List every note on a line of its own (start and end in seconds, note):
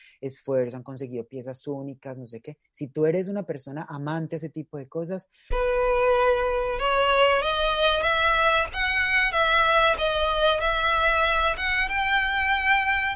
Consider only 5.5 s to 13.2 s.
5.51 6.79 B4
6.79 7.42 C#5
7.42 8.02 D#5
8.02 8.66 E5
8.73 9.32 F#5
9.32 9.96 E5
9.98 10.60 D#5
10.60 11.56 E5
11.57 11.88 F#5
11.88 13.15 G5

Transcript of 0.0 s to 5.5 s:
esfuerzo, han conseguido piezas únicas, no sé qué. Si tú eres una persona amante a ese tipo de cosas,